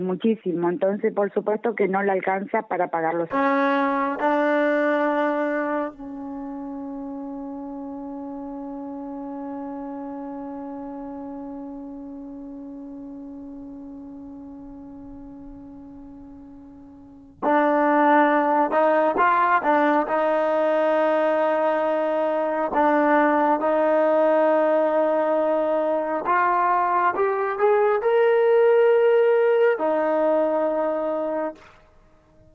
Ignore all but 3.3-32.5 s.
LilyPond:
\new Staff \with { instrumentName = "trombone" } { \time 4/4 \tempo 4 = 68 cis'4 d'2 cis'4~ | cis'1~ | cis'1~ | cis'1 |
d'4. dis'8 f'8 d'8 dis'4~ | dis'2 d'4 dis'4~ | dis'2 f'4 g'8 gis'8 | ais'2 dis'2 | }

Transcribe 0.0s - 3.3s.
muchísimo. Entonces por supuesto que no le alcanza para pagar los